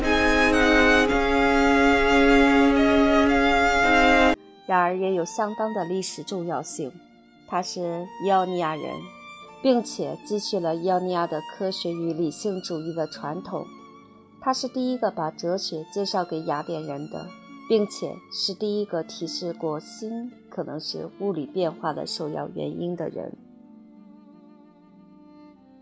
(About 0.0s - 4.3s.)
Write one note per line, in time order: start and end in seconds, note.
0.00 1.09 C4
0.00 1.06 D#4
0.00 4.34 G#4
0.00 0.52 G#5
0.52 1.07 F#5
1.06 3.79 C#4
1.06 3.83 C#4
1.06 2.72 F5
2.76 3.28 D#5
3.28 4.34 F5
3.83 4.34 C4
3.83 4.34 D#4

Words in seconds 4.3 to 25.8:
然而也有相当的历史重要性。他是伊奥尼亚人，并且继续了伊奥尼亚的科学与理性主义的传统。他是第一个把哲学介绍给雅典人的，并且是第一个提示过心可能是物理变化的首要原因的人。